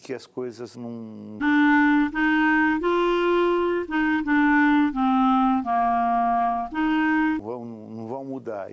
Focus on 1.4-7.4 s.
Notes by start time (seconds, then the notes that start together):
1.40 D4
2.12 D#4
2.80 F4
3.87 D#4
4.23 D4
4.92 C4
5.63 A#3
6.71 D#4